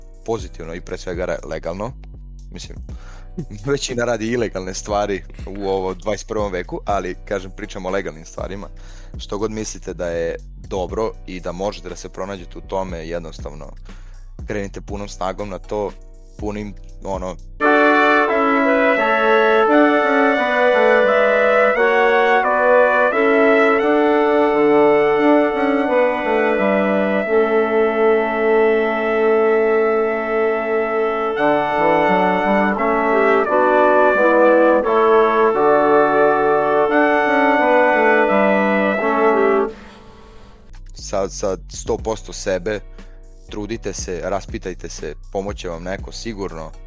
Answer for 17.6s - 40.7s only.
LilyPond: <<
  \new Staff \with { instrumentName = "trumpet" } { \time 4/4 \tempo 4 = 87 d''4 e''2 fis''4~ | fis''4 e''4 fis''4 d''4 | e''4 fis''2.~ | fis''4 e''2.~ |
e''1 | fis''2 e''4 d''4~ | d''4 cis''4 d''2 | fis''2 e''2 | }
  \new Staff \with { instrumentName = "clarinet" } { \time 4/4 a'4. b'8 cis''4 d''4~ | d''2 cis''4 b'4 | a'1 | b'2 a'2~ |
a'1~ | a'2~ a'8 g'8 fis'4 | e'4 a'2.~ | a'4 b'2 a'8 g'8 | }
  \new Staff \with { instrumentName = "trombone" } { \time 4/4 fis'4 e'4 a'2 | b'2 fis'2 | e'4 d'2.~ | d'2 cis'2~ |
cis'1 | d'2 cis'4 d'4 | b4 e'4 fis'2 | d'2. cis'4 | }
  \new Staff \with { instrumentName = "bassoon" } { \time 4/4 d'4 cis'4 a4 d'8 cis'8 | b8 a8 gis4 ais4 b4 | cis'4 d'4 d4 d'8 cis'8 | b8 a8 g4 a2~ |
a1 | d8 e8 fis8 g8 a4 b4 | gis4 a4 d2 | d'8 cis'8 b8 a8 g4 a4 | }
>>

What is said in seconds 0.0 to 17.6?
pozitivno i pre svega legalno, mislim, većina radi ilegalne stvari u ovo 21. veku, ali kažem pričamo o legalnim stvarima. Što god mislite da je dobro i da možete da se pronađete u tome, jednostavno krenite punom snagom na to, punim ono